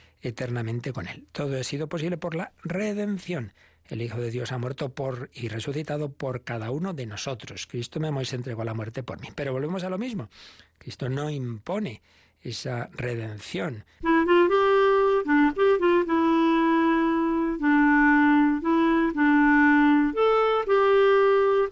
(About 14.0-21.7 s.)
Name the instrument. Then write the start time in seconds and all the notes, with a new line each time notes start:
clarinet
14.03 E4
14.26 F4
14.48 G4
15.25 D4
15.56 G4
15.79 F4
16.05 E4
17.59 D4
18.61 E4
19.14 D4
20.13 A4
20.66 G4